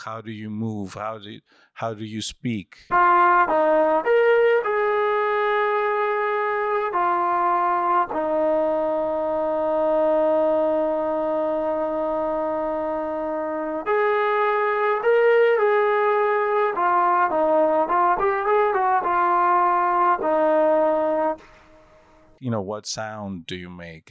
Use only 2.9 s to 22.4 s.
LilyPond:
\new Staff \with { instrumentName = "trombone" } { \time 4/4 \tempo 4 = 104 f'4 dis'4 ais'4 gis'4~ | gis'2. f'4~ | f'4 dis'2.~ | dis'1~ |
dis'2. gis'4~ | gis'4 ais'4 gis'2 | f'4 dis'4 f'8 g'8 gis'8 fis'8 | f'2 dis'2 | }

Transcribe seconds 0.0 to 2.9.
How do you move? How do you, how do you speak?